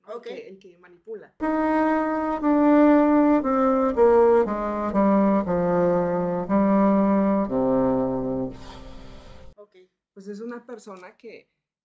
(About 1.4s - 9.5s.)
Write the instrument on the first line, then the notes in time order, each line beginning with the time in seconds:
bassoon
1.40 D#4
2.41 D4
3.42 C4
3.95 A#3
4.45 G#3
4.92 G3
5.45 F3
6.48 G3
7.47 C3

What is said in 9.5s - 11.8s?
Okay. Pues es una persona que